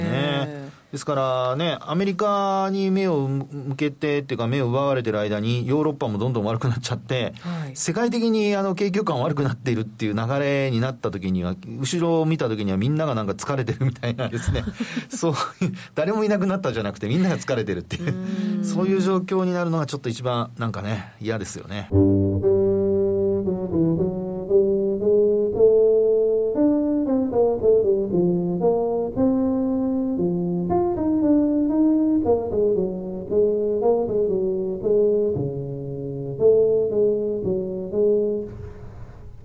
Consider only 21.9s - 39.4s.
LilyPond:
\new Staff \with { instrumentName = "tuba" } { \time 4/4 \tempo 4 = 116 g,4 g2 fis8 e8 | fis4 g4 gis4 a4~ | a4 d'4 c'8 ais8 a8 g8 | f4 ais4 c'2 |
f4 f'8 dis'8 d'4 dis'4 | ais8 gis8 fis4 gis4 ais8 gis8 | fis4 gis4 cis2 | a4 gis4 fis4 gis4 | }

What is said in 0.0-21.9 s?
えー、ですからね、アメリカに目を向けてっていうか目を奪われてる間にヨーロッパもどんどん悪くなっちゃって、はい、世界的にあの景況感悪くなっているっていう流れになった時には、後ろを見た時にはみんながなんか疲れてるみたいなですね、そういう、誰もいなくなったじゃなくてみんなが疲れてるっていう、うそういう状況になるのがちょっと一番なんかね、嫌ですよね。